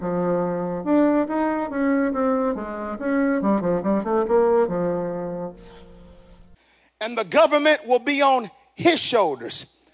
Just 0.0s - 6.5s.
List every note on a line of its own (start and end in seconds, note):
0.00 0.84 F3
0.84 1.26 D4
1.28 1.70 D#4
1.70 2.12 C#4
2.13 2.55 C4
2.55 2.97 G#3
2.99 3.41 C#4
3.41 3.61 G3
3.61 3.82 F3
3.82 4.03 G3
4.03 4.25 A3
4.27 4.67 A#3
4.67 5.52 F3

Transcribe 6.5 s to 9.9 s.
And the government will be on his shoulders.